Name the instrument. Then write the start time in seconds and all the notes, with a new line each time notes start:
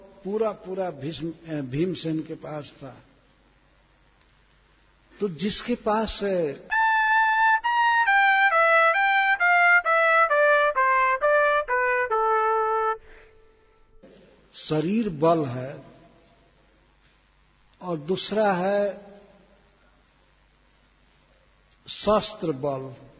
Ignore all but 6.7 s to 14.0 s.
trumpet
6.70 A5
7.63 A#5
8.06 G5
8.51 E5
8.93 G5
9.39 F5
9.84 E5
10.29 D5
10.75 C5
11.21 D5
11.68 B4
12.10 A4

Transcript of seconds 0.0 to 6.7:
पूरा पूरा भीमसेन के पास था। तो जिसके पास